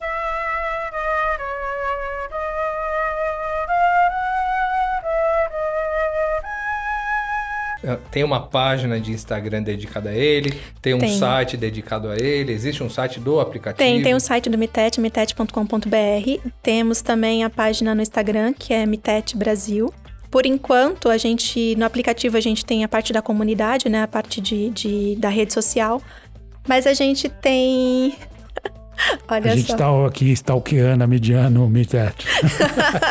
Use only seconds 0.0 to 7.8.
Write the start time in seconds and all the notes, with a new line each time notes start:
0.00 E5
0.91 D#5
1.38 C#5
2.30 D#5
3.67 F5
4.09 F#5
5.02 E5
5.49 D#5
6.42 G#5